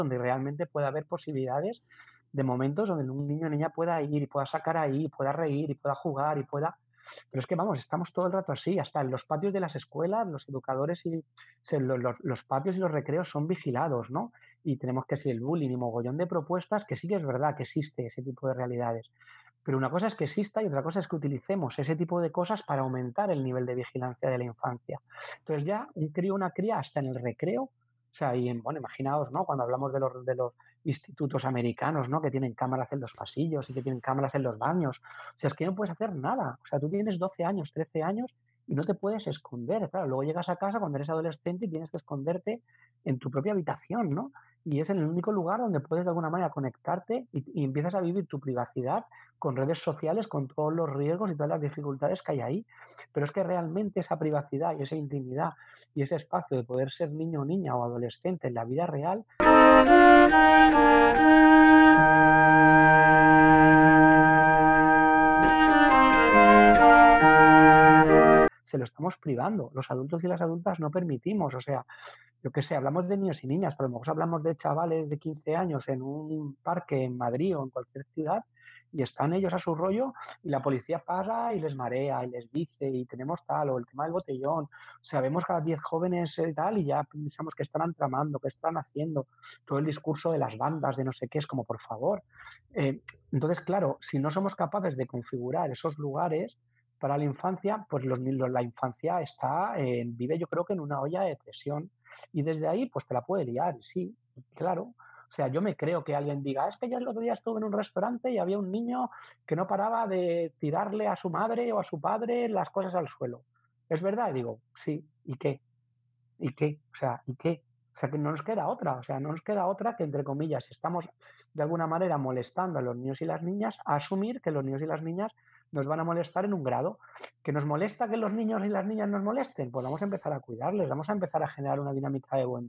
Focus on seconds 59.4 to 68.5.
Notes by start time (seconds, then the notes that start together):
59.40 C4 D#4 A4 D#5
59.84 D4 F4 A#4 F5
60.28 D#4 G5
60.69 A#3 D4 G#5
61.13 D#4 G5
61.97 D#3
65.48 D#4
65.70 D4
65.89 C4 C5
66.14 A#3
66.31 G#3 F5
66.76 A#3 D4 A#4
67.18 D#3 D#4 G5
68.04 A#3 G4 D#5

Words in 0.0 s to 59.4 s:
Donde realmente pueda haber posibilidades de momentos donde un niño o niña pueda ir y pueda sacar ahí, pueda reír y pueda jugar y pueda pero es que vamos, estamos todo el rato así, hasta en los patios de las escuelas, los educadores y los, patios y los recreos son vigilados, ¿no? Y tenemos que ser el bullying y mogollón de propuestas, que sí que es verdad que existe ese tipo de realidades. Pero una cosa es que exista y otra cosa es que utilicemos ese tipo de cosas para aumentar el nivel de vigilancia de la infancia. Entonces ya un crío, una cría, hasta en el recreo, o sea, y bueno, imaginaos, ¿no? Cuando hablamos de los, de los institutos americanos, ¿no? Que tienen cámaras en los pasillos y que tienen cámaras en los baños. O sea, es que no puedes hacer nada. O sea, tú tienes 12 años, 13 años y no te puedes esconder. Claro, luego llegas a casa cuando eres adolescente y tienes que esconderte en tu propia habitación, ¿no? Y es el único lugar donde puedes de alguna manera conectarte y, y, empiezas a vivir tu privacidad con redes sociales, con todos los riesgos y todas las dificultades que hay ahí. Pero es que realmente esa privacidad y esa intimidad y ese espacio de poder ser niño o niña o adolescente en la vida real,